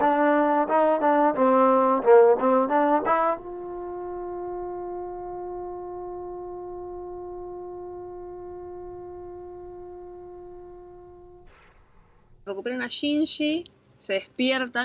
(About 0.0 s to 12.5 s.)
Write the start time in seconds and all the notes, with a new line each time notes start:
0.00 D4
0.68 D#4
1.00 D4
1.35 C4
2.03 A#3
2.39 C4
2.68 D4
3.06 E4
3.37 F4